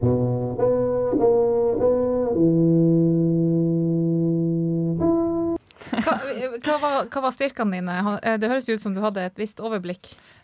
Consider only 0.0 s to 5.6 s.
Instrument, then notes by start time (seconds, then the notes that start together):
tuba
0.01 B2
0.57 B3
1.19 A#3
1.79 B3
2.34 E3
4.99 E4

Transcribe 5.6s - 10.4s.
Hva, hva, var, hva var styrkene dine? Det høres ut som du hadde et visst overblikk.